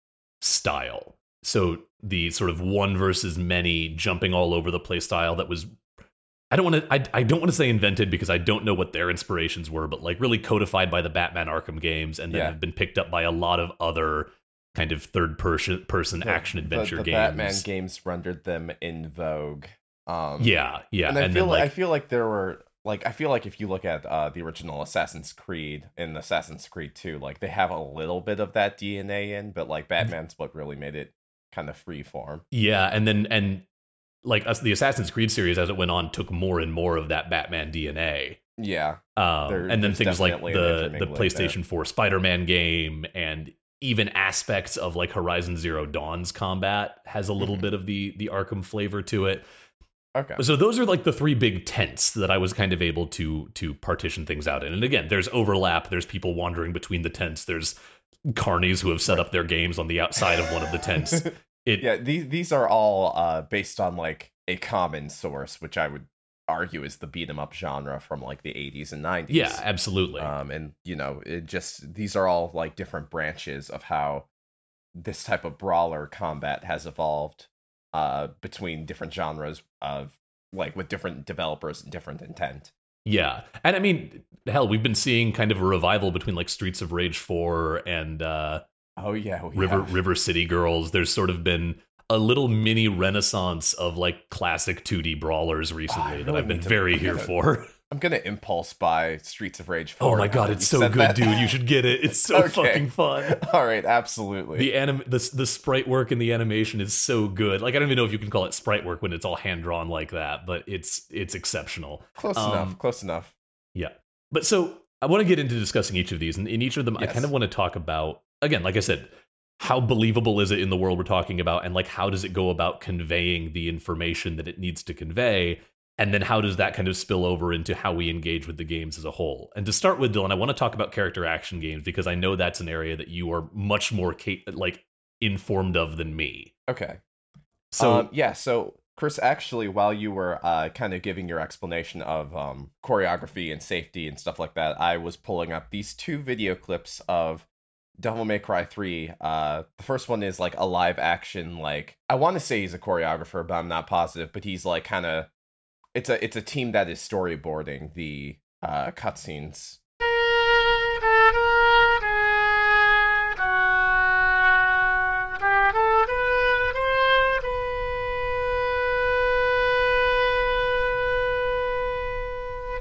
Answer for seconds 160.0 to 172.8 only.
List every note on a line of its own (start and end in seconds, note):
160.00 161.00 A#4
161.01 161.32 A4
161.32 162.00 A#4
162.01 163.36 G#4
163.37 165.39 F#4
165.40 165.73 G4
165.73 166.06 A4
166.07 166.74 B4
166.74 167.41 C5
167.42 172.81 B4